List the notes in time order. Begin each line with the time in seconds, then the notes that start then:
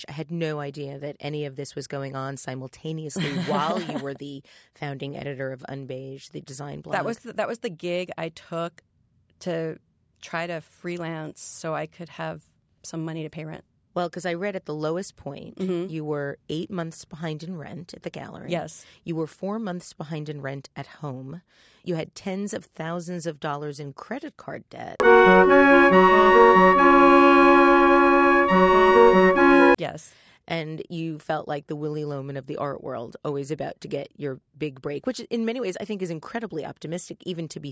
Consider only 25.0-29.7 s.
25.00 A#3 F#4 A#4 F#5
25.25 F#3
25.46 C#4 C#5 G#5
25.69 F4
25.89 F#3 F#4 A#5
26.10 G#3
26.32 A#3
26.54 F#3
26.74 C#4 F4 G#5
28.47 F#3 F#4 A#5
28.72 G#3
28.92 A#3
29.12 F#3
29.33 C#4 F4 G#5
29.57 B4